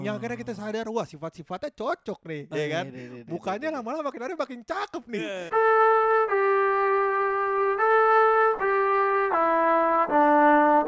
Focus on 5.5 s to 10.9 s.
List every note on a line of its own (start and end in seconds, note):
5.51 6.28 A4
6.28 7.78 G4
7.78 8.55 A4
8.60 9.31 G4
9.31 10.08 E4
10.09 10.86 D4